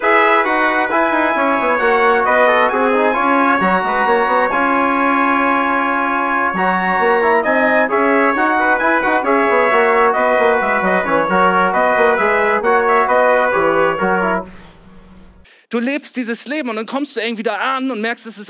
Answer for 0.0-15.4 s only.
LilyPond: <<
  \new Staff \with { instrumentName = "trumpet" } { \time 4/4 \tempo 4 = 133 e''4 fis''4 gis''2 | fis''4 dis''4 gis''2 | ais''2 gis''2~ | gis''2~ gis''8 ais''4.~ |
ais''8 gis''4 e''4 fis''4 gis''8 | fis''8 e''2 dis''4 e''8 | dis''8 cis''4. dis''4 e''4 | fis''8 e''8 dis''4 cis''2 | }
  \new Staff \with { instrumentName = "trumpet" } { \time 4/4 b'2. cis''4~ | cis''4 b'8 a'8 gis'4 cis''4~ | cis''8 b'8 cis''2.~ | cis''1~ |
cis''8 dis''4 cis''4. b'4~ | b'8 cis''2 b'4.~ | b'4 ais'4 b'2 | cis''4 b'2 ais'4 | }
  \new Staff \with { instrumentName = "trombone" } { \time 4/4 gis'4 fis'4 e'2 | fis'2~ fis'8 dis'8 f'4 | fis'2 f'2~ | f'2~ f'8 fis'4. |
e'8 dis'4 gis'4 fis'4 e'8 | fis'8 gis'4 fis'2~ fis'8~ | fis'8 cis'8 fis'2 gis'4 | fis'2 g'4 fis'8 e'8 | }
  \new Staff \with { instrumentName = "bassoon" } { \time 4/4 e'4 dis'4 e'8 dis'8 cis'8 b8 | ais4 b4 c'4 cis'4 | fis8 gis8 ais8 b8 cis'2~ | cis'2~ cis'8 fis4 ais8~ |
ais8 c'4 cis'4 dis'4 e'8 | dis'8 cis'8 b8 ais4 b8 ais8 gis8 | fis8 e8 fis4 b8 ais8 gis4 | ais4 b4 e4 fis4 | }
>>